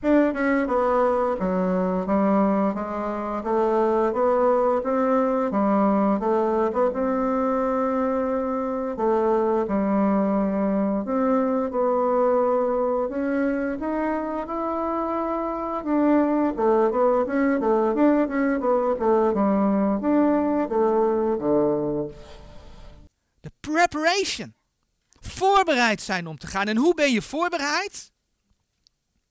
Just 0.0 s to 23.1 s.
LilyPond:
\new Staff \with { instrumentName = "bassoon" } { \time 4/4 \tempo 4 = 87 d'8 cis'8 b4 fis4 g4 | gis4 a4 b4 c'4 | g4 a8. b16 c'2~ | c'4 a4 g2 |
c'4 b2 cis'4 | dis'4 e'2 d'4 | a8 b8 cis'8 a8 d'8 cis'8 b8 a8 | g4 d'4 a4 d4 | }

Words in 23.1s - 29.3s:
De preparation. Voorbereid zijn om te gaan. En hoe ben je voorbereid?